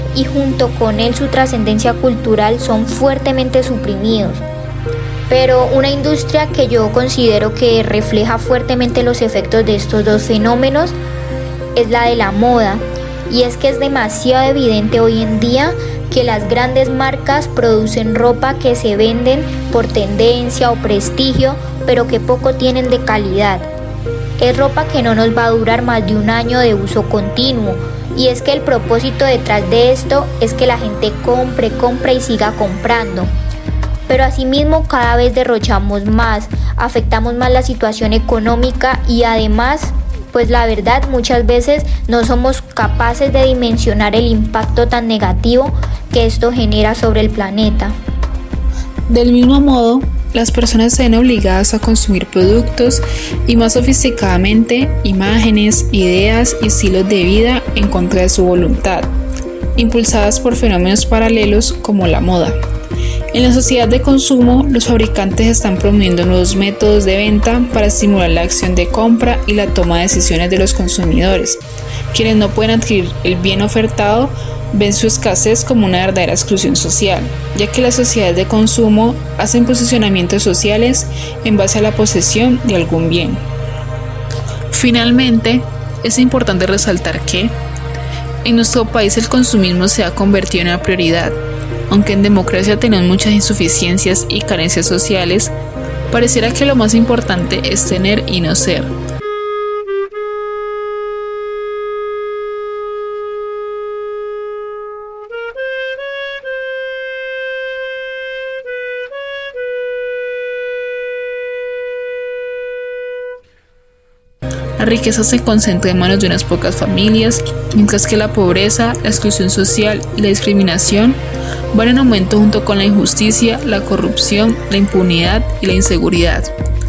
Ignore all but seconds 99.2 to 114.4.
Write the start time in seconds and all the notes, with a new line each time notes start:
99.20 G#4
99.85 G4
100.11 G#4
105.30 A#4
105.54 C5
105.97 C#5
106.42 C5
108.64 B4
109.09 C#5
109.54 B4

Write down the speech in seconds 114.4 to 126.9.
la riqueza se concentra en manos de unas pocas familias, mientras que la pobreza, la exclusión social y la discriminación van en aumento junto con la injusticia, la corrupción, la impunidad y la inseguridad.